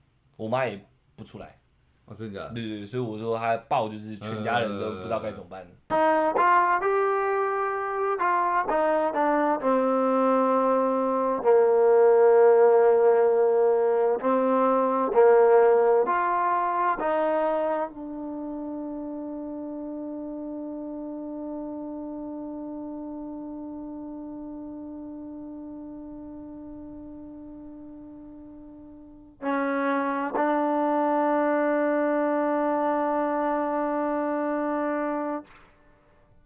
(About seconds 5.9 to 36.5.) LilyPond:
\new Staff \with { instrumentName = "trombone" } { \time 4/4 \tempo 4 = 65 dis'8 f'8 g'4. f'8 dis'8 d'8 | c'2 ais2~ | ais4 c'4 ais4 f'4 | dis'4 d'2.~ |
d'1~ | d'1~ | d'4. cis'4 d'4.~ | d'1 | }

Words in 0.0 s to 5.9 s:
我妈也不出来，哦，真的假的？对对对，所以我说他爆就是全家人都不知道该怎么办了，